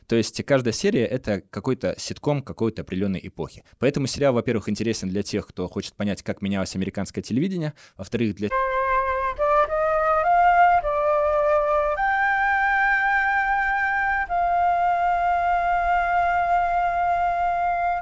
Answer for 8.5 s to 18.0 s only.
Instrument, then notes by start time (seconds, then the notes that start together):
flute
8.50 C5
9.38 D5
9.67 D#5
10.23 F5
10.82 D5
11.96 G5
14.28 F5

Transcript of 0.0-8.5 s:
То есть каждая серия— это какой-то ситком какой-то определенной эпохи. Поэтому сериал, во-первых, интересен для тех, кто хочет понять, как менялось американское телевидение, во-вторых, для